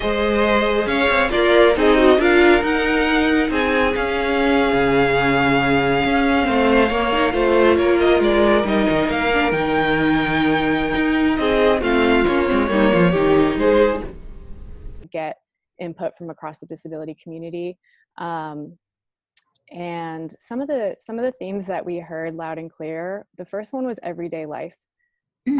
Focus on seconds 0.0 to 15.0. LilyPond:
<<
  \new Staff \with { instrumentName = "violin" } { \time 4/4 \tempo 4 = 137 dis''2 f''4 d''4 | dis''4 f''4 fis''2 | gis''4 f''2.~ | f''1~ |
f''4.~ f''16 cis''8 dis''8 d''4 dis''16~ | dis''8. f''4 g''2~ g''16~ | g''2 dis''4 f''4 | cis''2. c''4 | }
  \new Staff \with { instrumentName = "violin" } { \time 4/4 c''2 cis''4 f'4 | dis'4 ais'2. | gis'1~ | gis'2~ gis'8. c''4 cis''16~ |
cis''8. c''4 ais'2~ ais'16~ | ais'1~ | ais'2 gis'4 f'4~ | f'4 dis'8 f'8 g'4 gis'4 | }
  \new Staff \with { instrumentName = "viola" } { \time 4/4 gis'2. ais'4 | gis'8 fis'8 f'4 dis'2~ | dis'4 cis'2.~ | cis'2~ cis'8. c'4 ais16~ |
ais16 dis'8 f'2. dis'16~ | dis'4~ dis'16 d'8 dis'2~ dis'16~ | dis'2. c'4 | cis'8 c'8 ais4 dis'2 | }
  \new Staff \with { instrumentName = "cello" } { \time 4/4 gis2 cis'8 c'8 ais4 | c'4 d'4 dis'2 | c'4 cis'4.~ cis'16 cis4~ cis16~ | cis4.~ cis16 cis'4 a4 ais16~ |
ais8. a4 ais4 gis4 g16~ | g16 dis8 ais4 dis2~ dis16~ | dis4 dis'4 c'4 a4 | ais8 gis8 g8 f8 dis4 gis4 | }
>>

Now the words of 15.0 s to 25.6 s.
get input from across the disability community. Um, and some of the some of the themes that we heard loud and clear the first one was everyday life. Mhm.